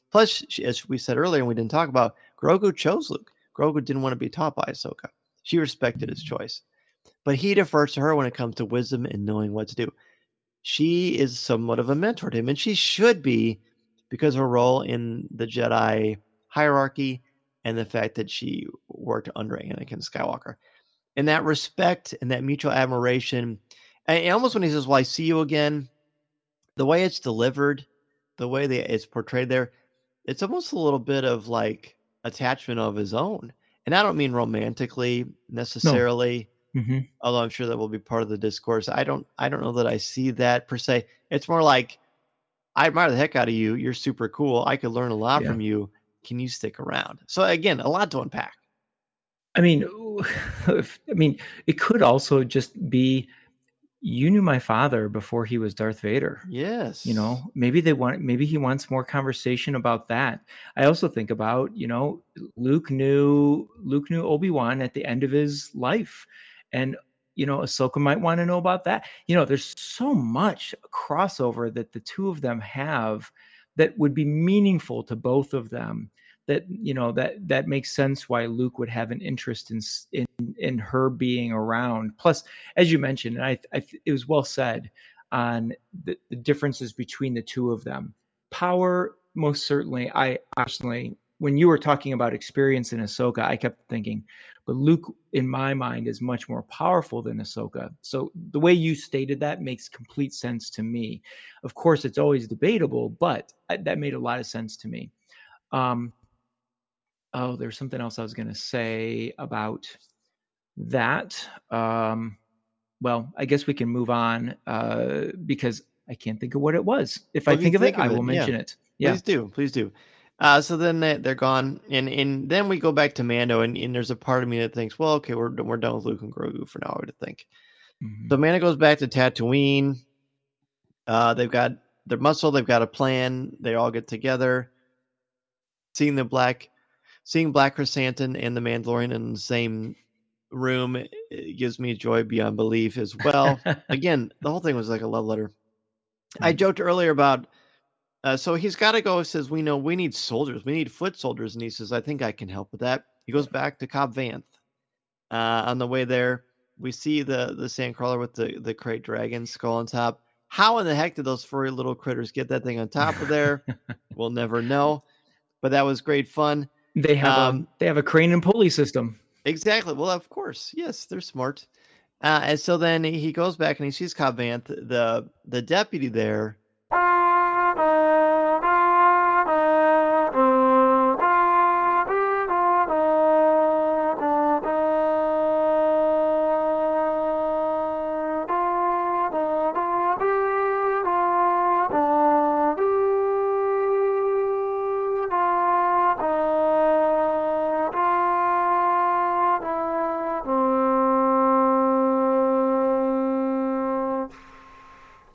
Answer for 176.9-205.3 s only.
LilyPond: \new Staff \with { instrumentName = "trombone" } { \time 4/4 \tempo 4 = 70 f'4 dis'4 f'4 dis'4 | c'4 f'4 g'8 f'8 dis'4~ | dis'8 d'8 dis'2.~ | dis'4. f'4 dis'8 f'8 g'8~ |
g'8 f'4 d'4 g'4.~ | g'4. f'4 dis'4.~ | dis'8 f'2 e'4 c'8~ | c'1 | }